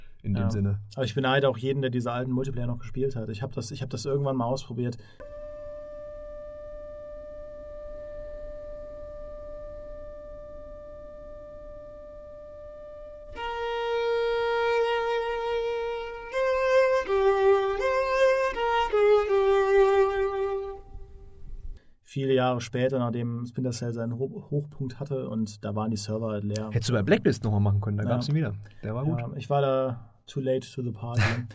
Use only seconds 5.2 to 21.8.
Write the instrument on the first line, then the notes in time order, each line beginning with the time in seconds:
violin
5.20 D5
13.35 A#4
16.31 C5
17.06 G4
17.79 C5
18.53 A#4
18.91 G#4
19.28 G4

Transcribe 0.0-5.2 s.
In Ja. dem Sinne. Aber ich beneide auch jeden, der diese alten Multiplayer noch gespielt hat. Ich habe das, ich hab das irgendwann mal ausprobiert,